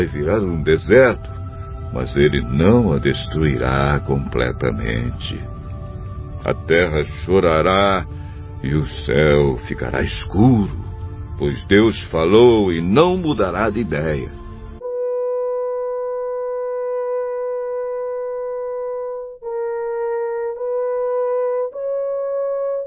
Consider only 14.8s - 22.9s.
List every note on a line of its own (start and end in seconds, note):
14.80 19.42 B4
19.42 20.56 A#4
20.56 21.71 B4
21.72 22.86 C#5